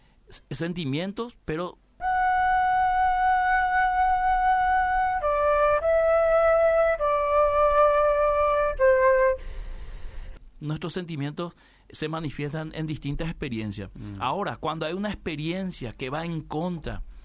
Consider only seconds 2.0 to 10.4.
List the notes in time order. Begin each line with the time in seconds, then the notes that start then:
2.00 F#5
5.21 D5
5.80 E5
6.98 D5
8.78 C5